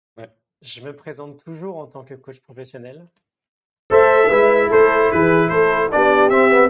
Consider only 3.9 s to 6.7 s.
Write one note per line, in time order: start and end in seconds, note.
3.90 4.28 A3
3.90 4.30 A4
3.90 4.28 C5
3.90 4.71 E5
4.28 4.69 G#3
4.28 5.91 E4
4.28 4.68 B4
4.68 5.11 A3
4.68 5.08 A4
4.68 5.11 C5
5.11 5.50 E3
5.11 5.50 G#4
5.11 5.49 B4
5.49 5.90 A3
5.49 5.90 A4
5.49 5.89 C5
5.91 6.31 B3
5.91 6.30 D4
5.91 6.70 G4
5.91 6.29 D5
6.29 6.49 C4
6.29 6.70 C4
6.29 6.69 E5
6.49 6.69 B3